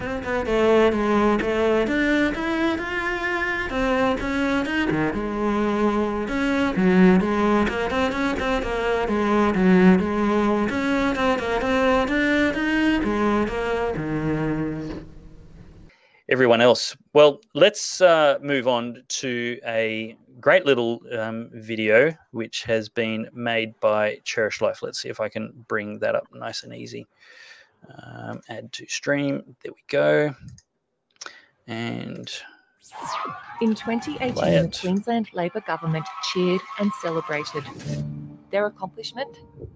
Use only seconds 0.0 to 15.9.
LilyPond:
\new Staff \with { instrumentName = "cello" } { \time 4/4 \tempo 4 = 129 c'8 b8 a4 gis4 a4 | d'4 e'4 f'2 | c'4 cis'4 dis'8 dis8 gis4~ | gis4. cis'4 fis4 gis8~ |
gis8 ais8 c'8 cis'8 c'8 ais4 gis8~ | gis8 fis4 gis4. cis'4 | c'8 ais8 c'4 d'4 dis'4 | gis4 ais4 dis2 | }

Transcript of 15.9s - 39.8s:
everyone else. Well, let's uh, move on to a great little um, video which has been made by Cherish Life. Let's see if I can bring that up nice and easy. Um, add to stream. There we go. And in 2018, the Queensland Labor government cheered and celebrated their accomplishment